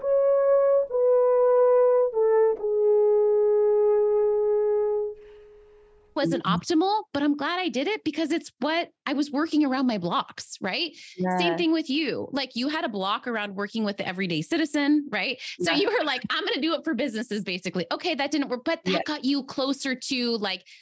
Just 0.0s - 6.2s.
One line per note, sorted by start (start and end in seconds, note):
0.00 0.86 C#5
0.90 2.13 B4
2.13 2.56 A4
2.59 5.16 G#4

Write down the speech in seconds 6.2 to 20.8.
wasn't optimal, but I'm glad I did it because it's what I was working around my blocks, right? Yeah. Same thing with you. Like you had a block around working with the everyday citizen, right? So yeah. you were like, I'm going to do it for businesses basically. Okay, that didn't work, but that yeah. got you close closer to like,